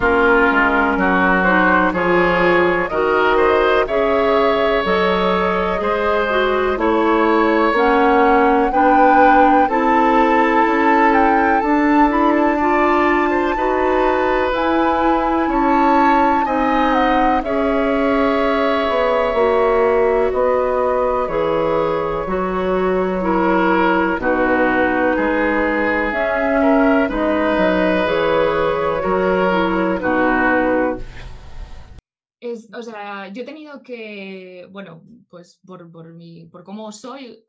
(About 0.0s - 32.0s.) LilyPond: <<
  \new Staff \with { instrumentName = "flute" } { \time 4/4 \tempo 4 = 62 ais'4. c''8 cis''4 dis''4 | e''4 dis''2 cis''4 | fis''4 g''4 a''4. g''8 | a''8 b''16 a''2~ a''16 gis''4 |
a''4 gis''8 fis''8 e''2~ | e''4 dis''4 cis''2~ | cis''4 b'2 e''4 | dis''4 cis''2 b'4 | }
  \new Staff \with { instrumentName = "oboe" } { \time 4/4 f'4 fis'4 gis'4 ais'8 c''8 | cis''2 c''4 cis''4~ | cis''4 b'4 a'2~ | a'4 d''8. c''16 b'2 |
cis''4 dis''4 cis''2~ | cis''4 b'2. | ais'4 fis'4 gis'4. ais'8 | b'2 ais'4 fis'4 | }
  \new Staff \with { instrumentName = "clarinet" } { \time 4/4 cis'4. dis'8 f'4 fis'4 | gis'4 a'4 gis'8 fis'8 e'4 | cis'4 d'4 e'2 | d'8 e'8 f'4 fis'4 e'4~ |
e'4 dis'4 gis'2 | fis'2 gis'4 fis'4 | e'4 dis'2 cis'4 | dis'4 gis'4 fis'8 e'8 dis'4 | }
  \new Staff \with { instrumentName = "bassoon" } { \time 4/4 ais8 gis8 fis4 f4 dis4 | cis4 fis4 gis4 a4 | ais4 b4 c'4 cis'4 | d'2 dis'4 e'4 |
cis'4 c'4 cis'4. b8 | ais4 b4 e4 fis4~ | fis4 b,4 gis4 cis'4 | gis8 fis8 e4 fis4 b,4 | }
>>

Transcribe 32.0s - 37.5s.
Es, o sea, yo he tenido que, bueno, pues por, por, mi, por cómo soy,